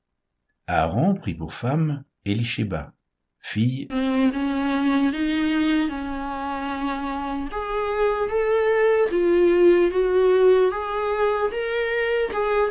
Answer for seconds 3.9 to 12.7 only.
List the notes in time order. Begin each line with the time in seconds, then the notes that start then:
3.90 C4
4.32 C#4
5.12 D#4
5.88 C#4
7.51 G#4
8.29 A4
9.11 F4
9.91 F#4
10.70 G#4
11.51 A#4
12.32 G#4